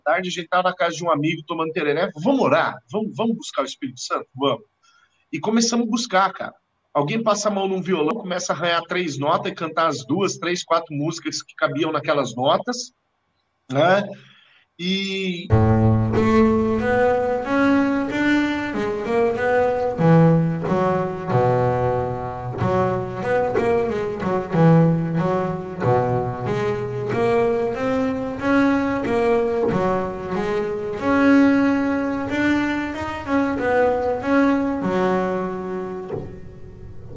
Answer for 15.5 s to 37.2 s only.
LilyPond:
\new Staff \with { instrumentName = "double bass" } { \time 4/4 \tempo 4 = 93 a,4 a4 b4 cis'4 | d'4 gis8 ais8 b4 e4 | fis4 b,2 fis4 | b8 ais8 gis8 fis8 e4 fis4 |
b,4 gis4 ais4 c'4 | cis'4 ais4 fis4 gis4 | cis'2 d'4 dis'8 cis'8 | b4 cis'4 fis2 | }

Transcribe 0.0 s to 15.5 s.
tarde, a gente estava na casa de um amigo tomando tereré, vamos orar, vamos, vamos buscar o Espírito Santo? Vamos. E começamos a buscar, cara. Alguém passa a mão num violão, começa a arranhar três notas e cantar as duas, três, quatro músicas que cabiam naquelas notas, né? E,